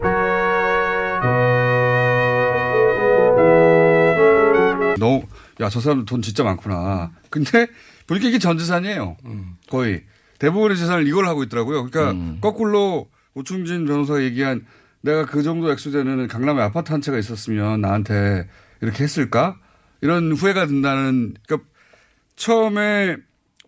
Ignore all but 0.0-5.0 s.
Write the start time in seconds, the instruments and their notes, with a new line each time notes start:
0.00 tuba F#3, trombone F#4, horn A#4, trumpet C#5
1.20 tuba B2, horn B4, trumpet D#5
2.51 tuba B3
2.71 tuba A3
2.96 tuba G#3, trombone B3
3.15 tuba F#3, horn A4
3.34 tuba E3, horn G#4, trumpet E5
4.15 tuba A3, trombone C#4, horn A4
4.35 tuba G#3
4.53 tuba F#3, trumpet F#5
4.76 horn G#4, trumpet E5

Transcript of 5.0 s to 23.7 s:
너무 야저 사람 돈 진짜 많구나. 근데 보니까 이게 전 재산이에요. 거의 대부분의 재산을 이걸 하고 있더라고요. 그러니까 거꾸로 오충진 변호사가 얘기한 내가 그 정도 액수 되는 강남에 아파트 한 채가 있었으면 나한테 이렇게 했을까? 이런 후회가 든다는 그러니까 처음에